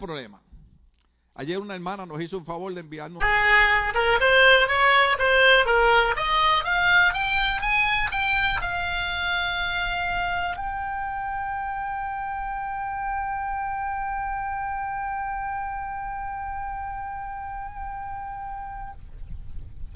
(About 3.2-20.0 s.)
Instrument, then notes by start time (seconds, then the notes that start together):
oboe
3.20 G#4
3.94 A#4
4.20 C5
4.68 C#5
5.18 C5
5.65 A#4
6.16 D#5
6.64 F5
7.13 G5
7.61 G#5
8.11 G5
8.61 F5
10.56 G5